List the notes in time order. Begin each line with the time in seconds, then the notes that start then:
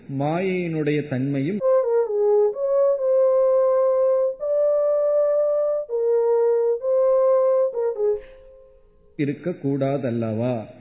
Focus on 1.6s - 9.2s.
1.60 C5
1.83 A#4
2.06 G#4
2.52 C#5
2.98 C5
4.39 D5
5.89 A#4
6.80 C5
7.73 A#4
7.95 G#4